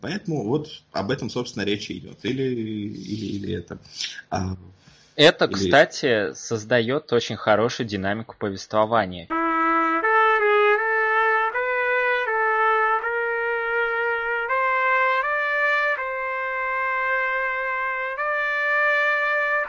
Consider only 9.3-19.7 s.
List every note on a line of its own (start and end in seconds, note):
9.30 10.02 E4
10.02 10.39 A4
10.40 10.76 G#4
10.76 11.51 A4
11.53 12.26 B4
12.26 13.00 A4
13.02 14.49 A#4
14.49 15.22 C5
15.22 15.96 D5
15.97 18.17 C5
18.17 19.65 D5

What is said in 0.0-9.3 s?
Поэтому вот об этом, собственно, речь идет. Или, или, или это. А, это, или... кстати, создает очень хорошую динамику повествования.